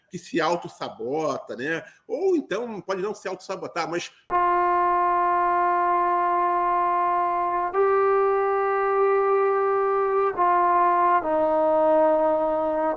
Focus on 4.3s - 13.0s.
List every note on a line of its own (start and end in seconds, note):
4.30 7.73 F4
7.73 10.34 G4
10.36 11.22 F4
11.22 12.96 D#4